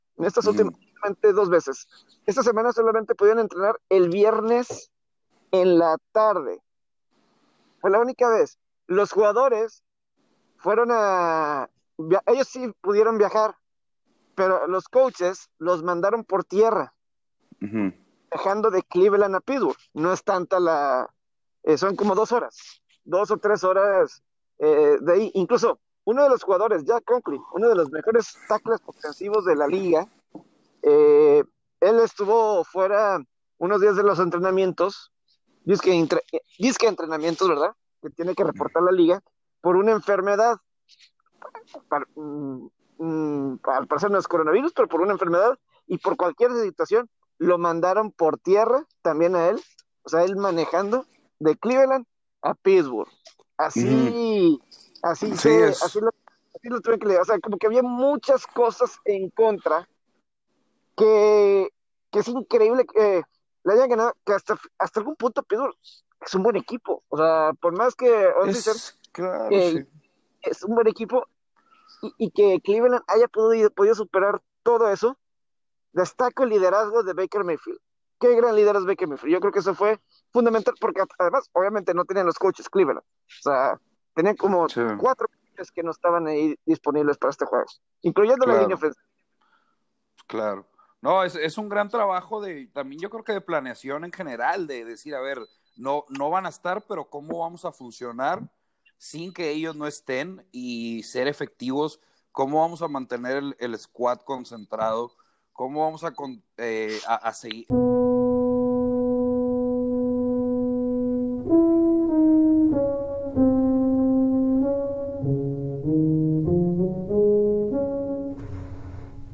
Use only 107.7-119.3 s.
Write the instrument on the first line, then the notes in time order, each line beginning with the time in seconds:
tuba
107.70 B3
111.48 E4
112.07 D#4
112.71 C#4
113.36 C4
114.60 C#4
115.22 C#3
115.83 D#3
116.46 F3
116.77 F#3
117.08 G#3
117.71 C#4